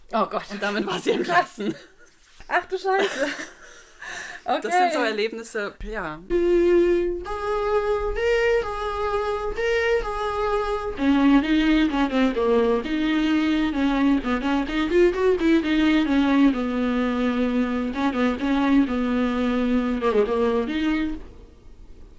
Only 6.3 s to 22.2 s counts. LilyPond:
\new Staff \with { instrumentName = "viola" } { \time 4/4 \tempo 4 = 129 f'2 gis'2 | ais'4 gis'2 ais'4 | gis'2 cis'4 dis'4 | cis'8 c'8 ais4 dis'2 |
cis'4 b8 cis'8 dis'8 f'8 fis'8 e'8 | dis'4 cis'4 b2~ | b4 cis'8 b8 cis'4 b4~ | b4. ais16 gis16 ais4 dis'4 | }